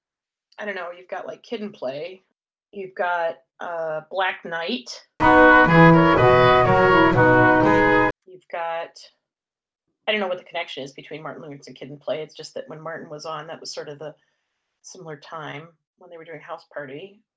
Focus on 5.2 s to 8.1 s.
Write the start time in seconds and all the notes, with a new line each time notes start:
5.20 B3 D#4 F#4 B4
5.66 E3 E4 G#4
5.93 A#4 C#5
6.17 B2 F#4 B4 D#5
6.65 F#3 A#4 C#5
6.91 E4
7.14 B2 D#4 F#4 B4
7.63 G#3 G#4